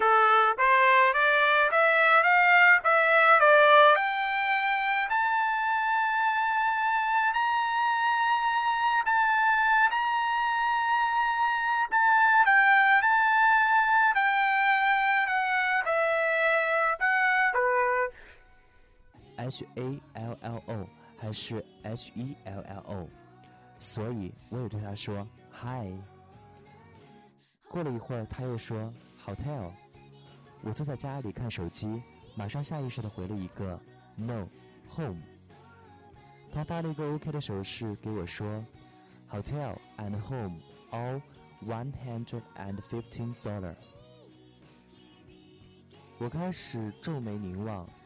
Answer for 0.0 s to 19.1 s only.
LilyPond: \new Staff \with { instrumentName = "trumpet" } { \time 4/4 \tempo 4 = 106 a'4 c''4 d''4 e''4 | f''4 e''4 d''4 g''4~ | g''4 a''2.~ | a''4 ais''2. |
a''4. ais''2~ ais''8~ | ais''4 a''4 g''4 a''4~ | a''4 g''2 fis''4 | e''2 fis''4 b'4 | }